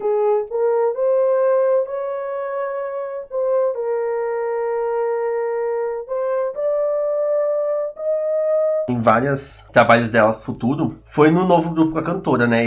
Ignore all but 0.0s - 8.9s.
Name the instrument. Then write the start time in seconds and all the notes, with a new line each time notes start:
horn
0.00 G#4
0.50 A#4
0.94 C5
1.86 C#5
3.30 C5
3.75 A#4
6.07 C5
6.55 D5
7.96 D#5